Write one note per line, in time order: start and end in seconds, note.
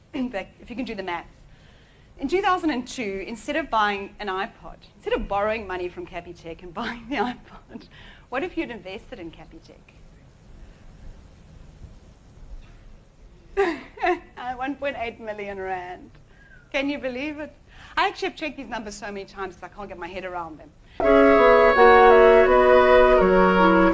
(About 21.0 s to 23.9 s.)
21.00 21.37 C#4
21.00 21.75 G#4
21.00 22.49 C#5
21.00 21.73 E5
21.37 21.73 B3
21.75 22.45 A#3
21.75 23.58 F#4
21.75 22.10 F#5
22.10 22.46 E5
22.45 23.18 B3
22.45 23.16 B4
22.45 23.20 D#5
23.16 23.93 F#3
23.16 23.89 A#4
23.16 23.93 C#5
23.58 23.94 E4